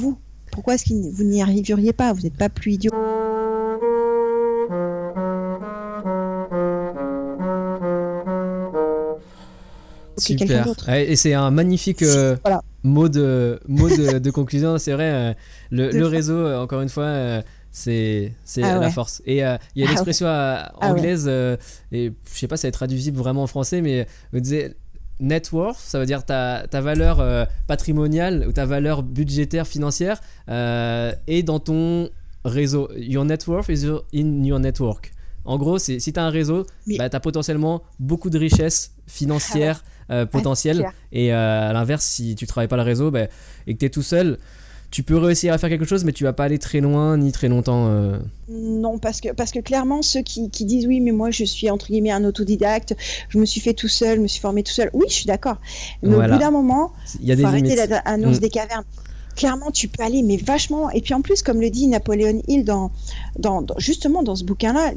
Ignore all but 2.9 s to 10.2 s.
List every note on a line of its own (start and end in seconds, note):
2.90 3.79 A3
3.79 4.67 A#3
4.67 5.12 F3
5.14 5.59 F#3
5.59 6.03 G#3
6.03 6.47 F#3
6.49 6.93 F3
6.93 7.37 C#3
7.38 7.79 F#3
7.79 8.24 F3
8.24 8.69 F#3
8.71 9.16 D#3